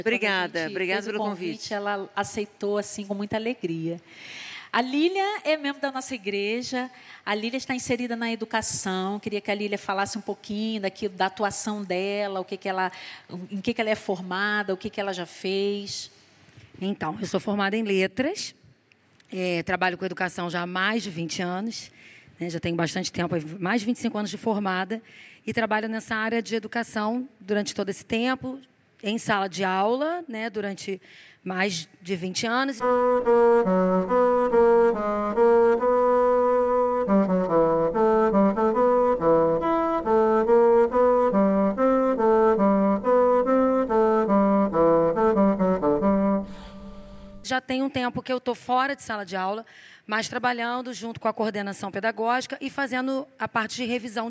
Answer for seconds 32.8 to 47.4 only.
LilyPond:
\new Staff \with { instrumentName = "bassoon" } { \time 4/4 \tempo 4 = 141 b4 ais4 fis4 b4 | ais4 gis4 ais4 b4~ | b2 g8 fis8 e4 | a4 g8 a8 b4 e4 |
e'4 a4 ais4 b4 | g4 c'4 a4 g4 | b4 c'4 a4 g4 | e4 a8 g8 fis8 d8 g4 | }